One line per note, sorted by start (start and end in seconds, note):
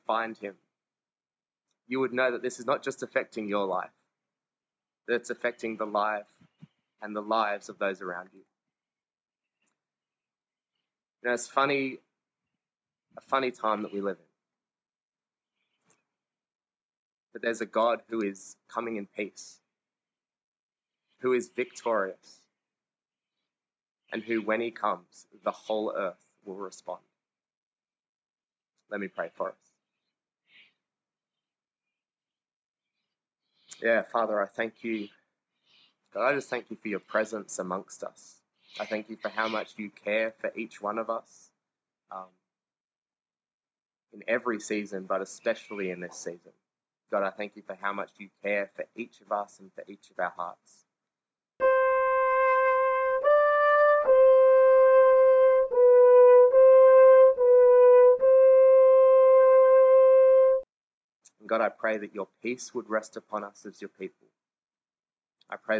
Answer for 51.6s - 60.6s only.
51.60 53.22 C5
53.22 54.04 D5
54.05 55.69 C5
55.71 56.51 B4
56.51 57.33 C5
57.36 58.19 B4
58.19 60.63 C5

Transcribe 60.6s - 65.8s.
And God, I pray that your peace would rest upon us as your people. I pray